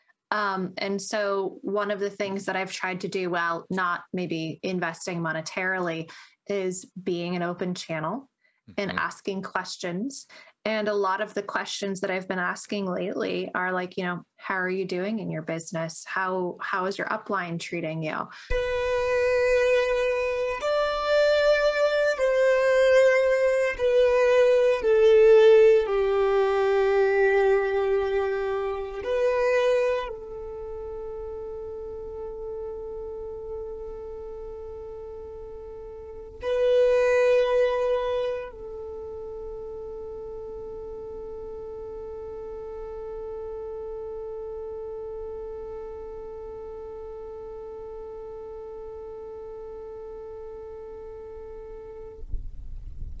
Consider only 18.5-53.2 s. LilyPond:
\new Staff \with { instrumentName = "violin" } { \time 4/4 \tempo 4 = 57 b'2 d''4. c''8~ | c''4 b'4 a'4 g'4~ | g'2 b'4 a'4~ | a'1~ |
a'4 b'2 a'4~ | a'1~ | a'1~ | a'1 | }